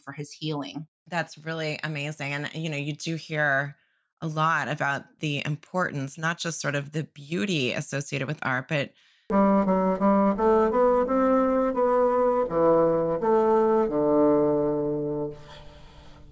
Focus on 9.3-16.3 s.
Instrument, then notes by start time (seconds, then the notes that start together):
bassoon
9.30 G3
9.65 F#3
9.99 G3
10.37 A3
10.70 B3
11.06 C4
11.74 B3
12.49 E3
13.20 A3
13.88 D3